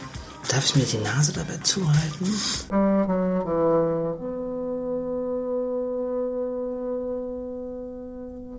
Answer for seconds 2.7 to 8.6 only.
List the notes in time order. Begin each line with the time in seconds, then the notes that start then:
2.70 G3
3.06 F#3
3.43 E3
4.16 B3